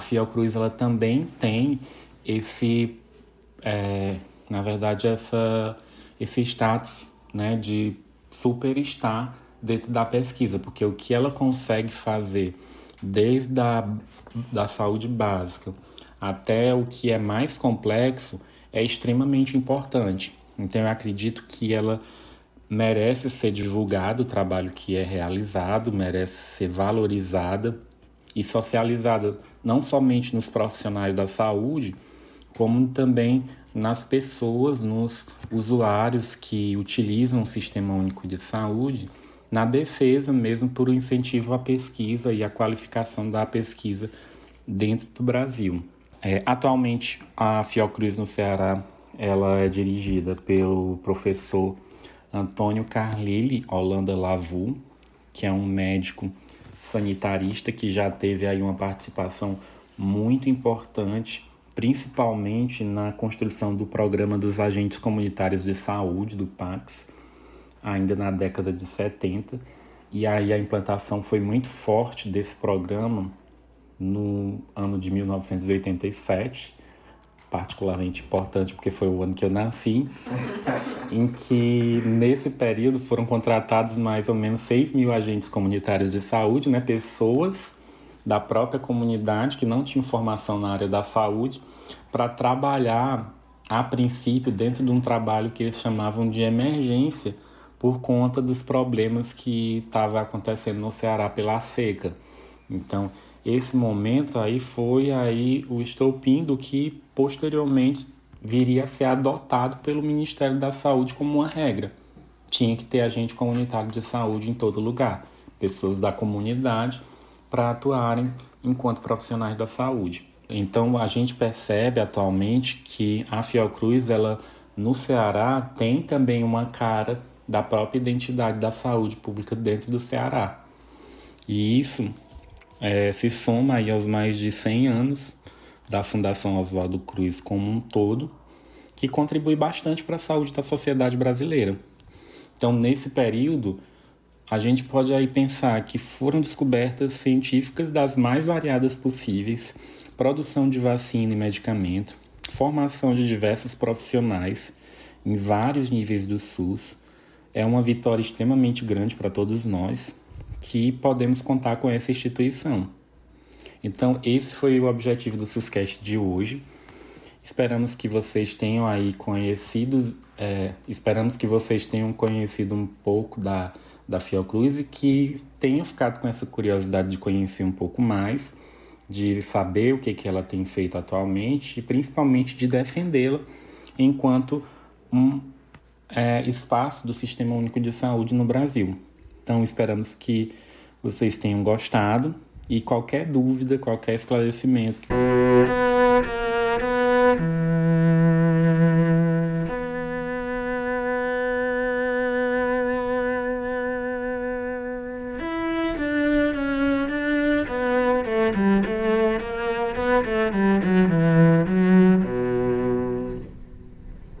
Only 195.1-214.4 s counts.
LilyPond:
\new Staff \with { instrumentName = "cello" } { \time 4/4 \tempo 4 = 105 b,4 b4 ais4 b4 | e1 | b1~ | b1~ |
b2 e'4 d'4 | cis'4 d'4 b4 a8 g8 | a4 ais4 b8 a8 g8 fis8 | e4 fis4 b,2 | }